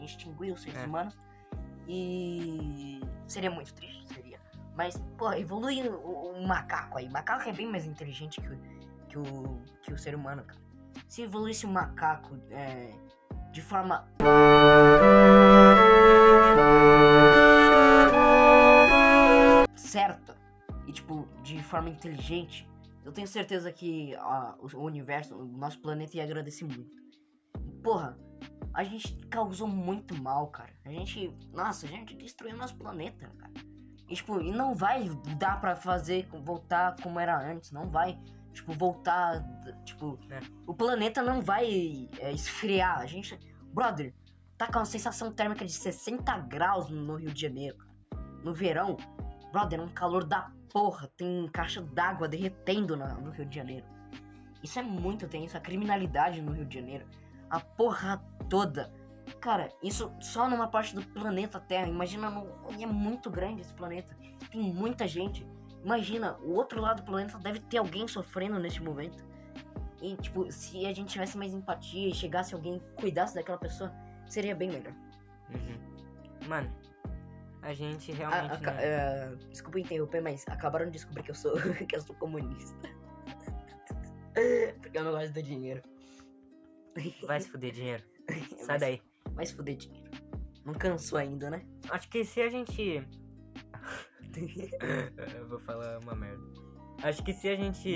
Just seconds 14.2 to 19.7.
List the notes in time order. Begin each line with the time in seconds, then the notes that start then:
14.20 D3 A4 D5 F#5
14.99 G3 B4 E5
15.75 A3 A4 C#5
16.55 D3 D5 F#5
17.34 D4
17.73 C#4
18.08 B3 D4 G#5
18.87 C#4 E4 C#5
19.26 B4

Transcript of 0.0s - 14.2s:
extinguir os seres É. humanos? E. Seria muito triste, seria. Mas, pô, evolui o, o macaco aí. O macaco é bem mais inteligente que, o- que, o, que o ser humano, cara. Se evoluísse o macaco é, de forma